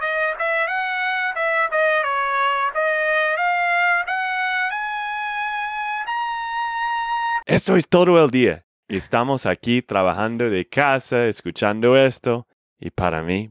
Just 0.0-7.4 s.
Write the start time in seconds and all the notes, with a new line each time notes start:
0.00 D#5
0.38 E5
0.67 F#5
1.35 E5
1.71 D#5
2.03 C#5
2.74 D#5
3.36 F5
4.06 F#5
4.70 G#5
6.06 A#5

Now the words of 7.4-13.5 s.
Esto es todo el día. Estamos aquí trabajando de casa, escuchando esto. Y para mí,